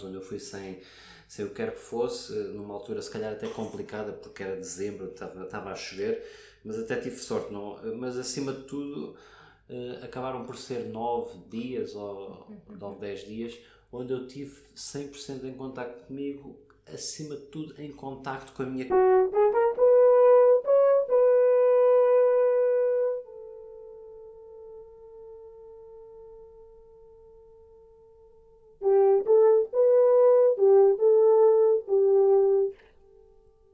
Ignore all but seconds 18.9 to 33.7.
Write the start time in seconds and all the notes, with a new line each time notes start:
18.90 F#4
19.32 G#4
19.53 A#4
19.77 B4
20.64 C#5
21.09 B4
23.24 A4
28.81 G4
29.26 A4
29.72 B4
30.57 G4
30.98 A4
31.87 G4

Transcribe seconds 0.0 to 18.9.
onde eu fui sem, sem o que quer que fosse, numa altura se calhar até complicada porque era dezembro, estava, estava a chover, mas até tive sorte, não, mas acima de tudo uh, acabaram por ser nove dias ou nove, dez dias onde eu tive 100% em contato comigo, acima de tudo em contacto com a minha